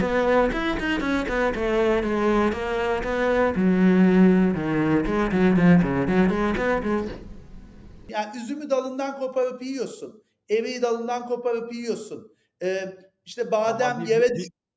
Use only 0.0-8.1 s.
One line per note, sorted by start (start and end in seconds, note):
0.00 0.50 B3
0.52 0.77 E4
0.80 1.00 D#4
1.00 1.25 C#4
1.28 1.53 B3
1.54 2.03 A3
2.03 2.52 G#3
2.52 3.02 A#3
3.03 3.54 B3
3.55 4.54 F#3
4.54 5.04 D#3
5.06 5.31 G#3
5.31 5.56 F#3
5.56 5.81 F3
5.82 6.07 C#3
6.07 6.29 F#3
6.29 6.55 G#3
6.57 6.82 B3
6.83 7.08 G#3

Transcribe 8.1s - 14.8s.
Yani üzümü dalından koparıp yiyorsun. Eriği dalından koparıp yiyorsun. Ee, işte badem Ama bir- yere bir